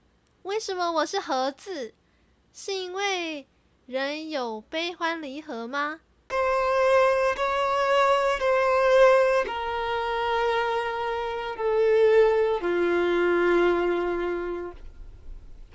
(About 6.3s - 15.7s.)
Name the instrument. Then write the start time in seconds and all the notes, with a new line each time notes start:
violin
6.30 C5
7.36 C#5
8.39 C5
9.47 A#4
11.56 A4
12.61 F4